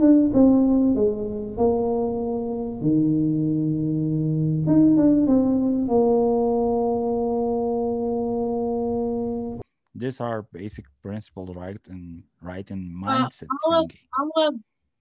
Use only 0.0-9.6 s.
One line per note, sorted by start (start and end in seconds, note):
0.00 0.31 D4
0.33 0.95 C4
0.95 1.57 G#3
1.57 2.81 A#3
2.81 4.66 D#3
4.66 4.97 D#4
4.97 5.26 D4
5.26 5.88 C4
5.88 9.59 A#3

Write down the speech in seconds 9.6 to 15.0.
These are basic principles, right? And right in uh, mindset all of, all of